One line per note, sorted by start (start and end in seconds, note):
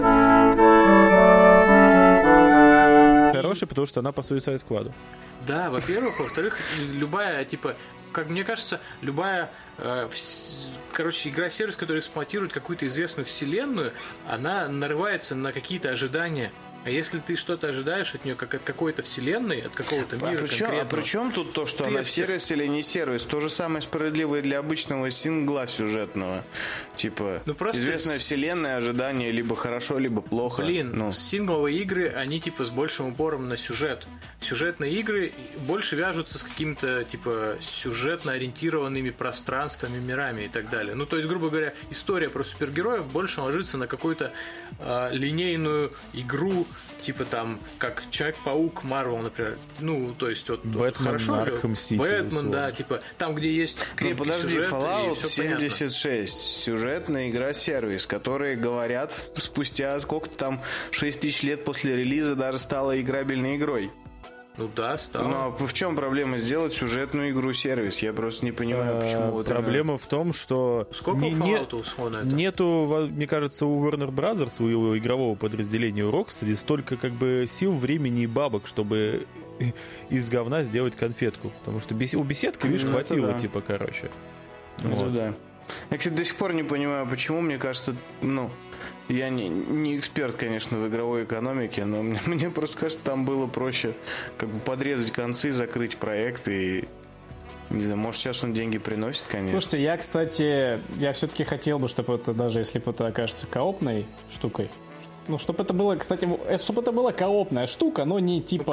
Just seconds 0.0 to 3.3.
0.00 0.56 A2
0.00 0.55 C#4
0.00 0.56 E4
0.00 0.56 A4
0.55 0.84 A3
0.55 1.10 E4
0.55 3.33 A4
0.55 1.08 C#5
0.84 1.09 G3
1.08 1.65 F#3
1.08 1.67 A3
1.08 1.64 D5
1.65 1.92 G3
1.65 2.21 C#4
1.65 2.22 E5
1.92 2.20 F#3
2.21 2.50 E3
2.21 3.32 D4
2.21 3.33 F#5
2.51 3.33 D3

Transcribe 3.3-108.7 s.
хорошей, потому что она по Suicide Squad. Да, во-первых. Во-вторых, любая, типа, как мне кажется, любая, э, короче, игра-сервис, которая эксплуатирует какую-то известную вселенную, она нарывается на какие-то ожидания а если ты что-то ожидаешь от нее, как от какой-то вселенной, от какого-то а мира а причем, а при чем тут то, что ты она всех... сервис или не сервис? То же самое справедливое для обычного сингла сюжетного. Типа, ну, просто известная вселенная, ожидание либо хорошо, либо плохо. Блин, ну. сингловые игры, они типа с большим упором на сюжет. Сюжетные игры больше вяжутся с какими-то типа сюжетно ориентированными пространствами, мирами и так далее. Ну, то есть, грубо говоря, история про супергероев больше ложится на какую-то э, линейную игру типа там, как Человек-паук, Марвел, например. Ну, то есть вот, Бэтмен, вот хорошо. Arkham City, Бэтмен, да, типа там, где есть ну, крепкий ну, подожди, сюжет, Fallout 76, понятно. сюжетная игра-сервис, которые говорят спустя сколько-то там 6 тысяч лет после релиза даже стала играбельной игрой. Ну да, стало. Ну а в чем проблема сделать сюжетную игру-сервис? Я просто не понимаю, э, почему вот Проблема в том, что... Сколько не, не, это? Нету, мне кажется, у Warner Brothers, у его игрового подразделения у Rocksteady столько как бы сил, времени и бабок, чтобы из говна сделать конфетку. Потому что у беседки, видишь, ну, хватило, да. типа, короче. Это вот. да. Я, кстати, до сих пор не понимаю, почему, мне кажется, ну, я не, не эксперт, конечно, в игровой экономике, но мне, мне просто кажется, там было проще как бы подрезать концы, закрыть проект и не знаю, может, сейчас он деньги приносит, конечно. Слушайте, я, кстати, я все-таки хотел бы, чтобы это, даже если бы это окажется коопной штукой, ну, чтобы это было, кстати, э, чтобы это была коопная штука, но не типа...